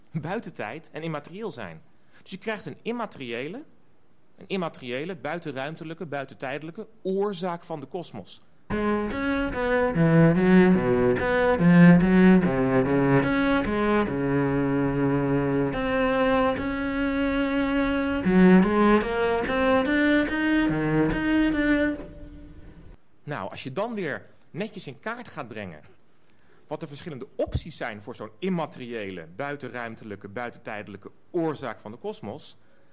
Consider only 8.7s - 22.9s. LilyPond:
\new Staff \with { instrumentName = "cello" } { \time 4/4 \tempo 4 = 145 gis4 cis'4 b4 e4 | fis4 b,4 b4 f4 | fis4 c4 cis4 cis'4 | gis4 cis2.~ |
cis4 c'2 cis'4~ | cis'2. fis4 | gis4 ais4 c'4 d'4 | dis'4 dis4 dis'4 d'4 | }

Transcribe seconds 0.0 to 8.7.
buiten tijd en immaterieel zijn. Dus je krijgt een immateriële, een immateriële, buitenruimtelijke, buitentijdelijke oorzaak van de kosmos.